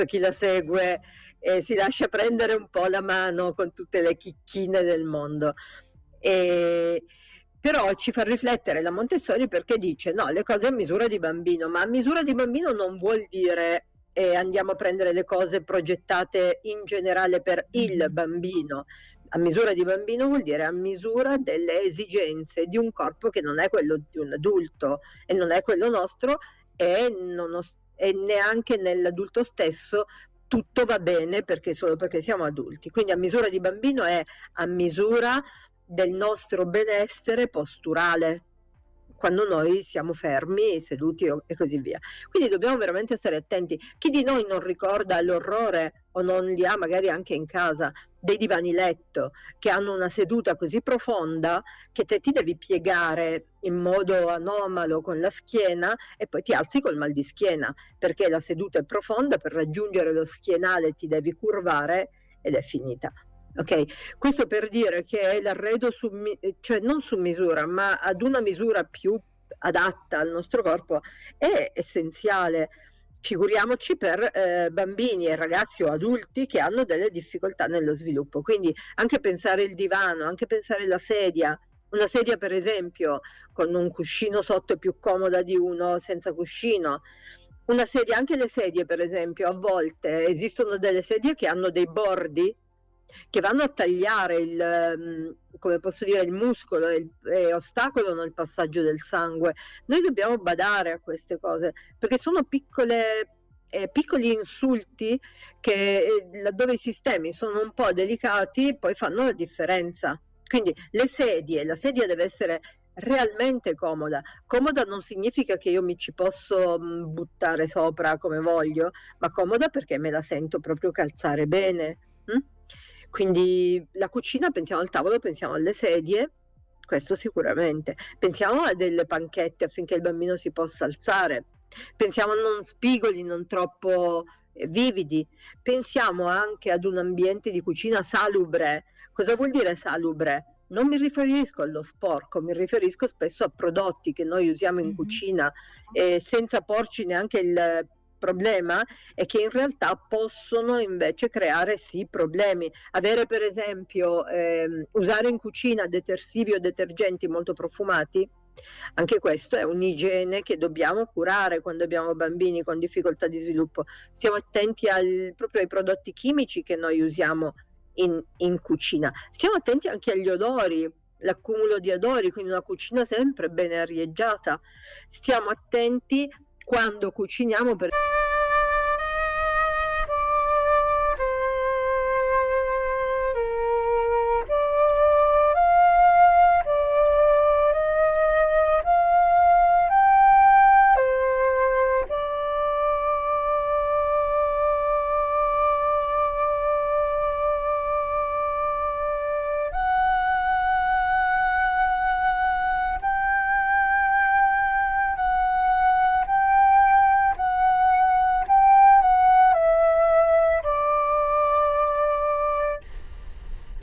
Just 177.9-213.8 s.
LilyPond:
\new Staff \with { instrumentName = "flute" } { \time 4/4 \tempo 4 = 55 d''4 dis''4 d''4 c''4~ | c''4 ais'4 d''4 f''4 | d''4 dis''4 f''4 g''4 | c''4 d''2.~ |
d''1 | fis''2. g''4~ | g''4 fis''4 g''4 fis''4 | g''8 fis''8 e''4 d''2 | }